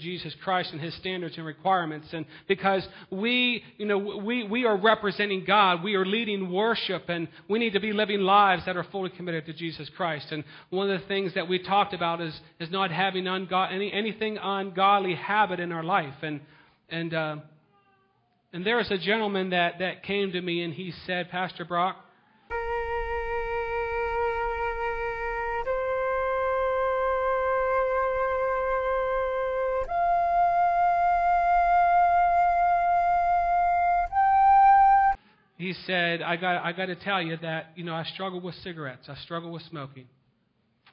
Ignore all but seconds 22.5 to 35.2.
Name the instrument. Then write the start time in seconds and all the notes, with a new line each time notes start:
flute
22.50 A#4
25.65 C5
29.87 F5
34.09 G5